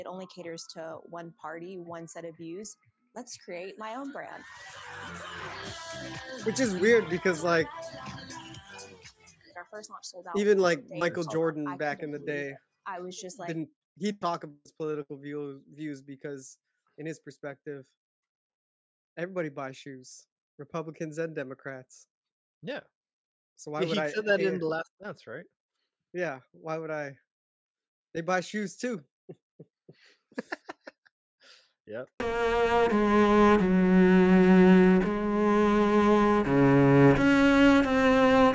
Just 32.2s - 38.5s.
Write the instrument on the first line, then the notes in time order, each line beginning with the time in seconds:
cello
32.20 A#3
32.90 G#3
33.59 F#3
35.03 G#3
36.45 C#3
37.17 C#4
37.84 C4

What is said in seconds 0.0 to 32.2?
It only caters to one party, one set of views. Let's create my own brand. Which is weird because like Our first launch sold out. even like. Michael I Jordan back in the day it. I was just like, didn't he talk about his political view, views because in his perspective everybody buys shoes republicans and democrats Yeah. so why Yeah, would he i said that in the last dance, right? yeah why would i they buy shoes too Yep.